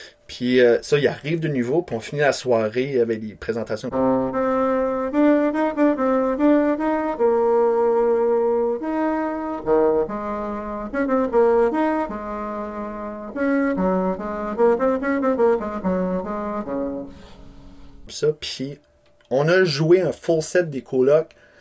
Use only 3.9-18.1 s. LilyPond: \new Staff \with { instrumentName = "bassoon" } { \time 4/4 \tempo 4 = 146 c4 c'2 d'4 | dis'8 d'8 c'4 d'4 dis'4 | ais1 | dis'2 dis4 gis4~ |
gis4 cis'8 c'8 ais4 dis'4 | gis2. cis'4 | fis4 gis4 ais8 c'8 cis'8 c'8 | ais8 gis8 fis4 gis4 cis4 | }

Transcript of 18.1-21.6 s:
pis ça. Puis on a joué un full set des colocs